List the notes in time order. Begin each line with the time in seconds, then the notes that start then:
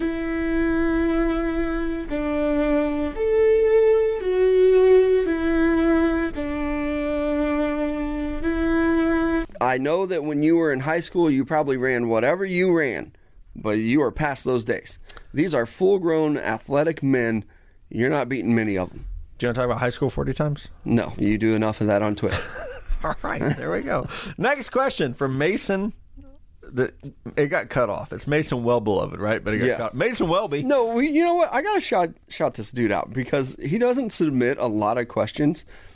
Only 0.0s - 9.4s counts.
0.00 E4
2.09 D4
3.15 A4
4.20 F#4
5.25 E4
6.35 D4
8.42 E4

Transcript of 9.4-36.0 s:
I know that when you were in high school, you probably ran whatever you ran, but you are past those days. These are full grown athletic men. You're not beating many of them. Do you want to talk about high school forty times? No, you do enough of that on Twitter. All right, there we go. Next question from Mason. The, it got cut off. It's Mason Well Beloved, right? But it got Yes. cut. Mason Welby. no, we, you know what? I gotta shout shout this dude out because he doesn't submit a lot of questions.